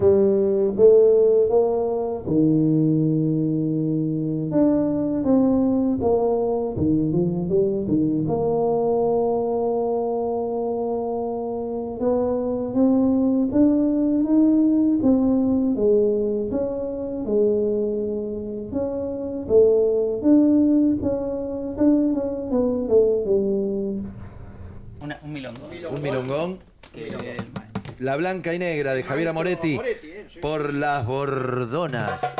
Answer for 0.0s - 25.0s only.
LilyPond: \new Staff \with { instrumentName = "tuba" } { \time 4/4 \tempo 4 = 80 g4 a4 ais4 dis4~ | dis2 d'4 c'4 | ais4 dis8 f8 g8 dis8 ais4~ | ais1 |
b4 c'4 d'4 dis'4 | c'4 gis4 cis'4 gis4~ | gis4 cis'4 a4 d'4 | cis'4 d'8 cis'8 b8 a8 g4 | }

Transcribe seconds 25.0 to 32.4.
Una- un milongo. Un milongón. Que- La blanca y negra de Javier Maestro Moretti. Eh. Por las bordonas.